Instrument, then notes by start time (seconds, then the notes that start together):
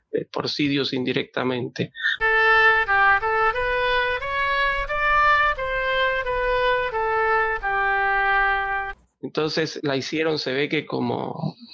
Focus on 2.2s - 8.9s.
oboe
2.20 A4
2.86 G4
3.21 A4
3.53 B4
4.20 C#5
4.88 D5
5.57 C5
6.24 B4
6.92 A4
7.61 G4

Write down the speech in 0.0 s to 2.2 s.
eh, por Sidious indirectamente.